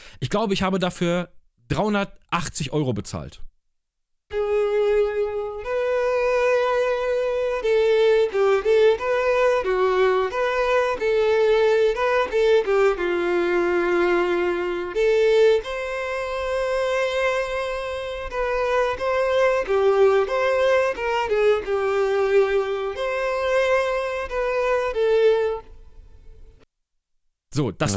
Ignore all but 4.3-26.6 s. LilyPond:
\new Staff \with { instrumentName = "violin" } { \time 4/4 \tempo 4 = 90 gis'2 b'2~ | b'4 a'4 g'8 a'8 b'4 | fis'4 b'4 a'4. b'8 | a'8 g'8 f'2. |
a'4 c''2.~ | c''4 b'4 c''4 g'4 | c''4 ais'8 gis'8 g'2 | c''2 b'4 a'4 | }